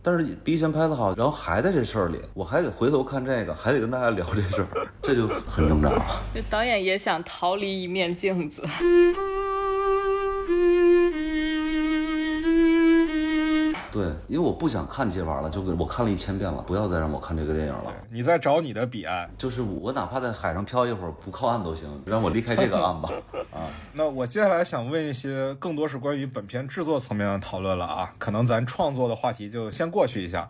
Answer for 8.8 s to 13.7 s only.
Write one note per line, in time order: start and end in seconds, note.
8.80 9.13 F4
9.14 10.46 G4
10.47 11.11 F4
11.11 12.43 D#4
12.43 13.07 E4
13.07 13.73 D#4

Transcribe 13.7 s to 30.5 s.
对，因为我不想看接完了，就我看了一千遍了，不要再让我看这个电影了。你在找你的彼岸，就是我哪怕在海上漂一会儿，不靠岸都行，让我离开这个岸吧。啊，那我接下来想问一些更多是关于本片制作层面的讨论了啊，可能咱创创作的话题就先过去一下。